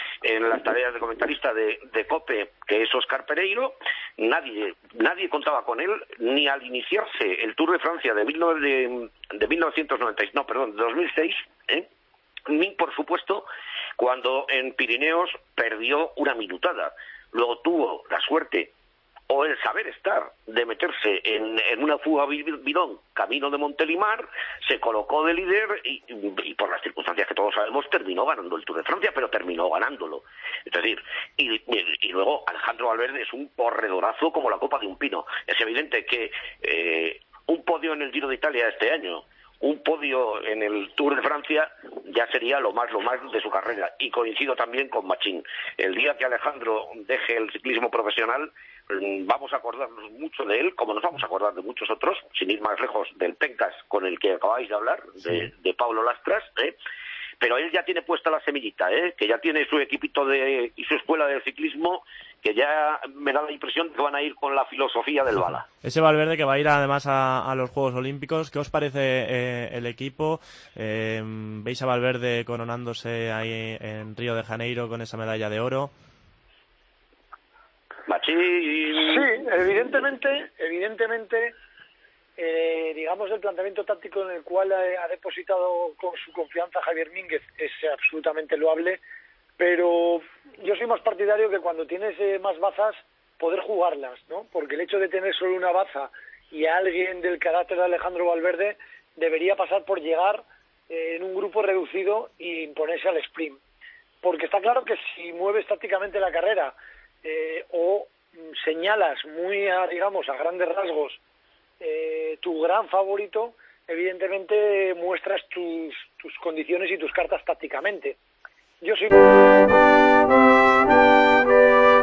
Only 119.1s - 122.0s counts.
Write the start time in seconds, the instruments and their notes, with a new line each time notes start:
119.10 tuba G3, trombone B3, horn D4, trumpet G4
119.67 tuba B3, trombone D4, horn G4, trumpet D5
120.27 tuba C4, trombone C4, trumpet E5
120.84 tuba B3, trombone D4, trumpet G5
121.45 trombone G4, horn B4, trumpet D5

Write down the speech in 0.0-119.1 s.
en, las tareas de comentarista de, de COPE, que es Oscar Pereiro. Nadie, nadie contaba con él ni al iniciarse el Tour de Francia de, 19, de, de 1996, no, perdón, de 2006 ¿eh? ni por supuesto cuando en Pirineos perdió una minutada. Luego tuvo la suerte o el saber estar de meterse en, en una fuga bidón camino de Montelimar, se colocó de líder y, por las circunstancias que todos sabemos terminó ganando el Tour de Francia, pero terminó ganándolo. Es decir, y, y luego Alejandro Valverde es un corredorazo como la copa de un pino. Es evidente que eh, un podio en el Giro de Italia este año un podio en el Tour de Francia ya sería lo más lo más de su carrera. Y coincido también con Machín. El día que Alejandro deje el ciclismo profesional mm, vamos a acordarnos mucho de él como nos vamos a acordar de muchos otros sin ir más lejos del Pencas con el que acabáis de hablar de, de Pablo Lastras ¿eh? Pero él ya tiene puesta la semillita, ¿eh? que ya tiene su equipito de, y su escuela de ciclismo, que ya me da la impresión de que van a ir con la filosofía del bala. Ese Valverde que va a ir además a, los Juegos Olímpicos, ¿qué os parece eh, el equipo? Eh, ¿Veis a Valverde coronándose ahí en Río de Janeiro con esa medalla de oro? Machi... Sí, evidentemente, evidentemente eh, digamos, el planteamiento táctico en el cual ha, depositado con su confianza Javier Mínguez es absolutamente loable, pero yo soy más partidario que cuando tienes eh, más bazas, poder jugarlas, ¿no? Porque el hecho de tener solo una baza y alguien del carácter de Alejandro Valverde debería pasar por llegar eh, en un grupo reducido y imponerse al sprint. Porque está claro que si mueves tácticamente la carrera eh, o señalas muy, a, digamos, a grandes rasgos eh, tu gran favorito, evidentemente muestras tus, tus condiciones y tus cartas tácticamente. Yo soy